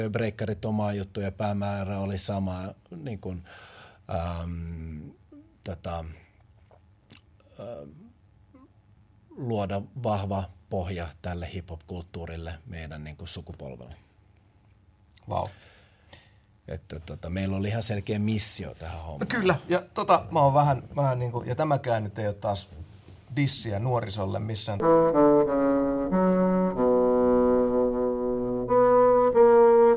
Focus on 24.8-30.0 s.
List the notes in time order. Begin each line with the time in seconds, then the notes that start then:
24.80 E3
25.12 D3
25.45 C#3
26.10 F#3
26.74 B2
28.67 B3
29.33 A#3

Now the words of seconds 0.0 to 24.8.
ja breakkarit omaa juttuja. Päämäärä oli sama niin kuin, ähm, tota, luoda vahva pohja tälle hip-hop-kulttuurille meidän niin kuin sukupolvelle. Wow. Että tota, meillä oli ihan selkeä missio tähän hommaan. Kyllä, ja tota, mä oon vähän, vähän niin kuin, ja tämäkään nyt ei ole taas dissiä nuorisolle missään